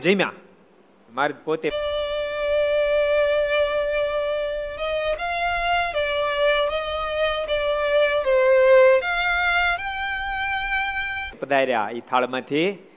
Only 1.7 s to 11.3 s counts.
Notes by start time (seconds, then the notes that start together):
1.70 D5
4.77 D#5
5.18 F5
5.93 D5
6.69 D#5
7.48 D5
8.24 C5
9.01 F5
9.77 G5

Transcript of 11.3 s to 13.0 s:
પધાર્યા એ થાળમાંથી